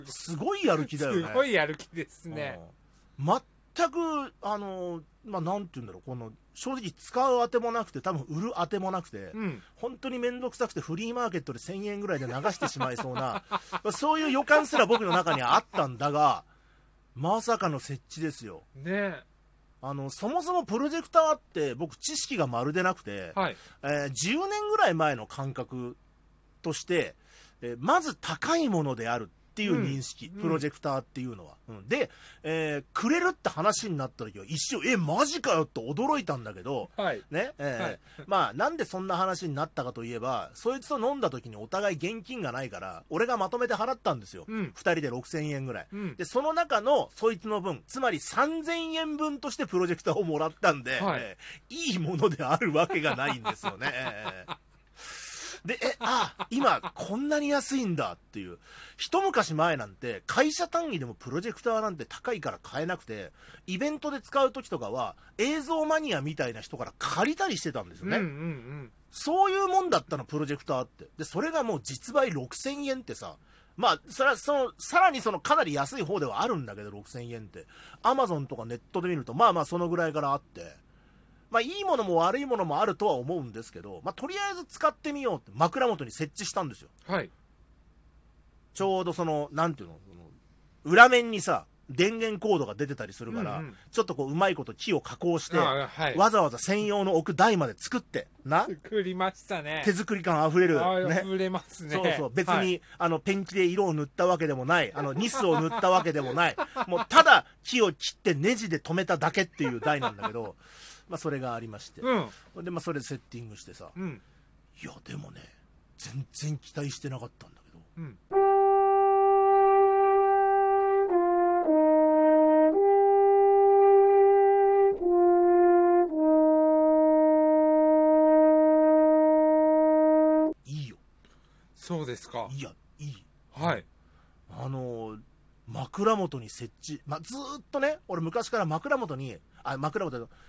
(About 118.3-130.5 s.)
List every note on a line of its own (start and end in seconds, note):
118.32 121.09 G4
121.09 121.64 F4
121.64 122.72 D#4
122.72 124.95 G4
125.00 126.08 F4
126.08 130.52 D#4